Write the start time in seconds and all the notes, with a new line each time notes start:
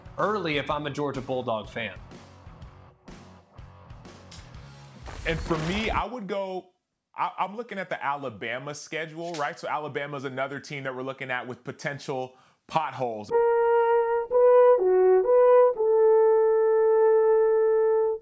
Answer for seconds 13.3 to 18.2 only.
13.30 A#4
14.31 B4
14.78 F#4
15.24 B4
15.75 A4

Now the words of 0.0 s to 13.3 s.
early if I'm a Georgia Bulldog fan. And for me, I would go. I, am looking at the Alabama schedule, right? So Alabama is another team that we're looking at with potential potholes.